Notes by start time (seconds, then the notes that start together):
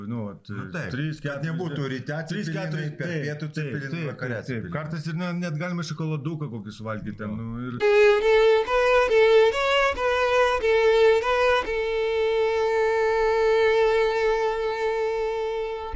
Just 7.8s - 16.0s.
7.80 G#4
8.21 A4
8.66 B4
9.09 A4
9.51 C#5
9.96 B4
10.61 A4
11.21 B4
11.65 A4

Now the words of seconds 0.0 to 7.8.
nu, vat, Nu, taip, trys, kad keturios- nebūtų ryte trys, cepelinai, keturi, per taip, pietų taip, taip, taip, taip. Kartais ir ne, net galima šokoladuką kokį suvalgyti. Ten, nu, ir,